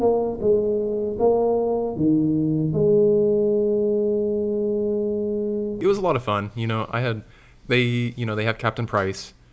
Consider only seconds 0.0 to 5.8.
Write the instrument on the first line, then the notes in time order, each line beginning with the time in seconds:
tuba
0.00 A#3
0.41 G#3
1.19 A#3
1.96 D#3
2.72 G#3